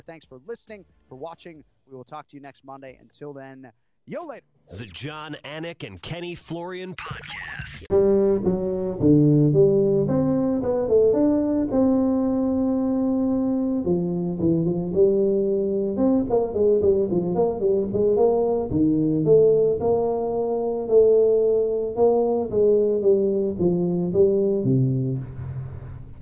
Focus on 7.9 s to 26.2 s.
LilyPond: \new Staff \with { instrumentName = "tuba" } { \time 4/4 \tempo 4 = 111 g4 fis4 d4 g4 | c'4 b8 a8 d'4 c'4~ | c'2. f4 | e8 f8 g2 c'8 ais8 |
gis8 g8 f8 ais8 g8 gis8 ais4 | dis4 a4 ais2 | a2 ais4 gis4 | g4 f4 g4 c4 | }